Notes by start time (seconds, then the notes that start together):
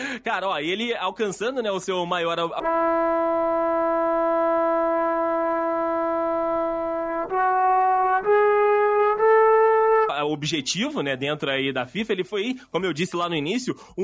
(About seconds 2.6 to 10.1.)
2.60 E4
7.29 F#4
8.23 G#4
9.17 A4